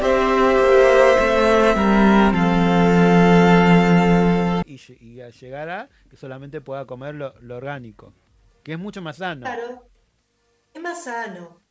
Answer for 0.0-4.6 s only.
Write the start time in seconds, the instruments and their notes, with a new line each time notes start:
0.00 cello C4, viola G4, violin C5 E5
0.58 cello A#3
1.18 cello A3, viola C4
1.75 cello G3, violin A#4
2.32 cello F3, violin A4 F5